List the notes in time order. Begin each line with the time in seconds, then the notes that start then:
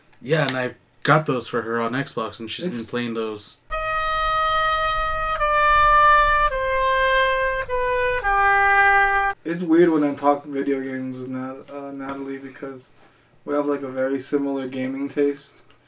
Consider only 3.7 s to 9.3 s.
3.70 D#5
5.39 D5
6.50 C5
7.68 B4
8.22 G4